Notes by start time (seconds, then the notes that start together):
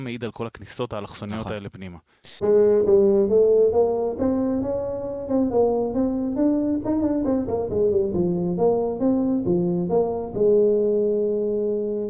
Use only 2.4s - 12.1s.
2.41 G#3
2.86 G3
3.29 A3
3.72 A#3
4.18 C4
4.62 C#4
5.28 C4
5.50 A#3
5.94 C4
6.36 D4
6.84 D#4
7.02 D4
7.24 C4
7.47 A#3
7.70 G#3
7.91 G3
8.13 F3
8.57 A#3
8.99 C4
9.45 F3
9.89 A#3
10.34 G#3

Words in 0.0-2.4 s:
מעיד על כל הכניסות האלכסוניות נכון. האלה פנימה.